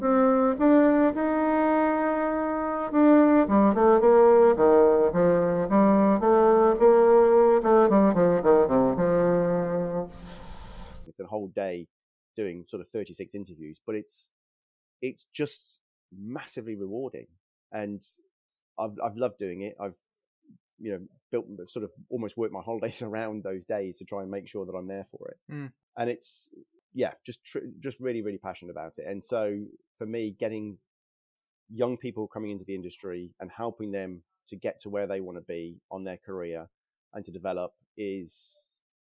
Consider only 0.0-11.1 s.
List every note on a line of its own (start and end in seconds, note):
0.00 0.55 C4
0.58 1.13 D4
1.14 2.92 D#4
2.92 3.47 D4
3.48 3.74 G3
3.74 4.00 A3
4.00 4.55 A#3
4.56 5.11 D#3
5.12 5.67 F3
5.69 6.20 G3
6.20 6.75 A3
6.79 7.61 A#3
7.62 7.89 A3
7.89 8.13 G3
8.13 8.41 F3
8.42 8.67 D#3
8.67 8.94 C3
8.96 10.06 F3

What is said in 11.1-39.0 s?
It's a whole day doing sort of 36 interviews, but it's it's just massively rewarding. And I've I've loved doing it. I've you know built sort of almost worked my holidays around those days to try and make sure that I'm there for it. Mm. And it's yeah, just tr- just really really passionate about it. And so for me, getting young people coming into the industry and helping them to get to where they want to be on their career and to develop is